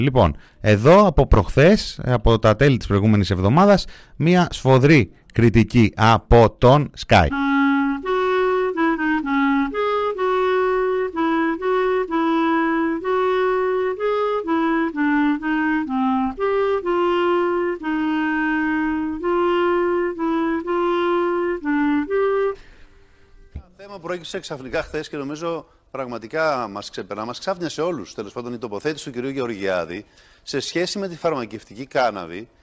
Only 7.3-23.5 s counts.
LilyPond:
\new Staff \with { instrumentName = "clarinet" } { \time 4/4 \tempo 4 = 126 cis'4. fis'4. e'8 dis'8 | cis'4 gis'4 fis'2 | e'4 fis'4 e'2 | fis'2 gis'4 e'4 |
d'4 dis'4 c'4 g'4 | f'2 dis'2~ | dis'4 f'2 e'4 | f'2 d'4 g'4 | }